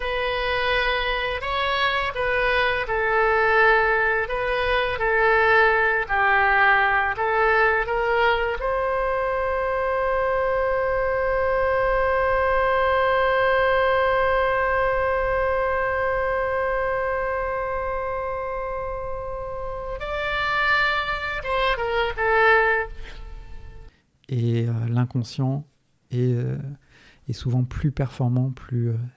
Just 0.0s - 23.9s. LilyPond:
\new Staff \with { instrumentName = "oboe" } { \time 4/4 \tempo 4 = 84 b'2 cis''4 b'4 | a'2 b'4 a'4~ | a'8 g'4. a'4 ais'4 | c''1~ |
c''1~ | c''1~ | c''1 | d''2 c''8 ais'8 a'4 | }